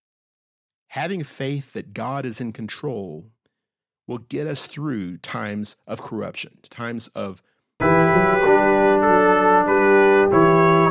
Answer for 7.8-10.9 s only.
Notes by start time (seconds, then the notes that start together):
7.80 E3 E4 G4 B4
8.13 F#3
8.45 G3 D4
9.01 A4
9.07 F#3
9.66 G3 G4 B4
10.30 E3 E4 C#5